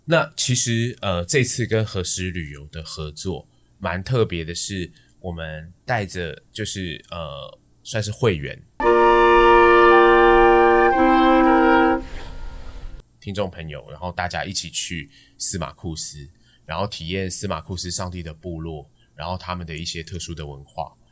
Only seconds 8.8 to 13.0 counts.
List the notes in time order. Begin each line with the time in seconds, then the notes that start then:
8.80 A#3 F4 D5 A#5
9.89 G5
10.91 C4 E4 C5
11.45 A#4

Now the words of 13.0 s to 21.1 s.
听众朋友，然后大家一起去司马库斯，然后体验司马库斯上帝的部落，然后他们的一些特殊的文化，